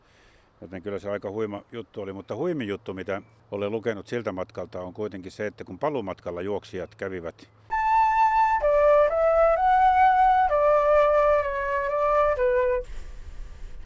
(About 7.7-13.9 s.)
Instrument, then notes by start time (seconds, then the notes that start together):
flute
7.70 A5
8.61 D5
9.09 E5
9.56 F#5
10.49 D5
11.42 C#5
11.89 D5
12.36 B4